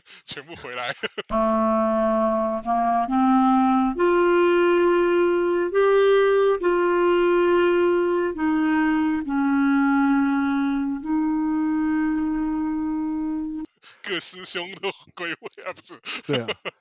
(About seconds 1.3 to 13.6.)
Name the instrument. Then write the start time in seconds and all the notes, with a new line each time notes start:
clarinet
1.30 A3
2.65 A#3
3.07 C4
3.95 F4
5.71 G4
6.60 F4
8.34 D#4
9.25 C#4
11.01 D#4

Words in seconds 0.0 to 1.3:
全部回来，